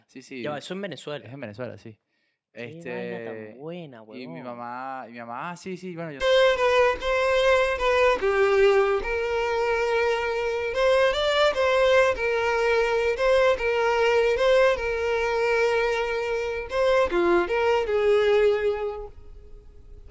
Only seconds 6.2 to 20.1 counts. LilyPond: \new Staff \with { instrumentName = "violin" } { \time 4/4 \tempo 4 = 149 c''4 b'4 c''2 | b'4 g'2 ais'4~ | ais'2.~ ais'16 c''8.~ | c''16 d''4 c''4. ais'4~ ais'16~ |
ais'4~ ais'16 c''4 ais'4.~ ais'16~ | ais'16 c''4 ais'2~ ais'8.~ | ais'2 c''4 f'4 | ais'4 gis'2. | }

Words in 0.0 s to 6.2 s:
Sí, sí. Ya, eso en Venezuela. Es en Venezuela, sí. Qué Este, tan buena, y mi mamá, y mi mamá, ah, sí, sí, bueno, yo